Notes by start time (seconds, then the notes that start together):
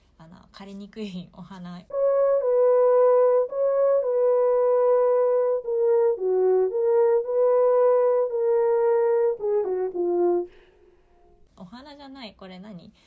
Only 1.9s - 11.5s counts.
1.90 C#5
2.41 B4
3.49 C#5
4.02 B4
5.64 A#4
6.17 F#4
6.70 A#4
7.24 B4
8.30 A#4
9.39 G#4
9.64 F#4
9.93 F4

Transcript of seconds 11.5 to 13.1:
お花じゃないこれ何、